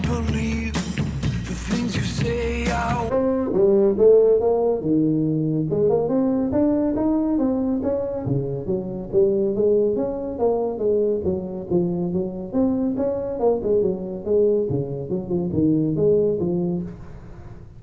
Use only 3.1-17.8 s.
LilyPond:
\new Staff \with { instrumentName = "tuba" } { \time 4/4 \tempo 4 = 140 c'4 g4 a4 ais4 | dis2 gis8 ais8 c'4 | d'4 dis'4 c'4 cis'4 | cis4 fis4 g4 gis4 |
cis'4 ais4 gis4 fis4 | f4 fis4 c'4 cis'4 | ais8 gis8 fis4 gis4 cis4 | fis8 f8 dis4 gis4 f4 | }